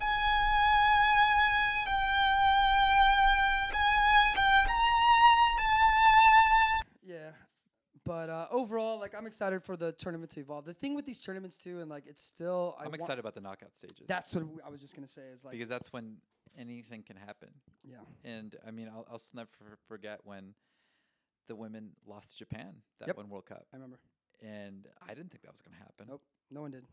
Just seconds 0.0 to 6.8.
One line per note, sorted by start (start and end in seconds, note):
0.00 1.86 G#5
1.86 3.71 G5
3.73 4.35 G#5
4.36 4.66 G5
4.67 5.58 A#5
5.58 6.82 A5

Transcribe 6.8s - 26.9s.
yeah. But uh, overall, like I'm excited for the tournament to evolve. The thing with these tournaments too, and like it's still I I'm wa- excited about the knockout stages. That's what I was just gonna say. Is like because that's when anything can happen. yeah, And I mean, I'll, I'll still never forget when the women lost to Japan that Yep. one World Cup, I remember. and I didn't think that was going to happen. Nope, no one did.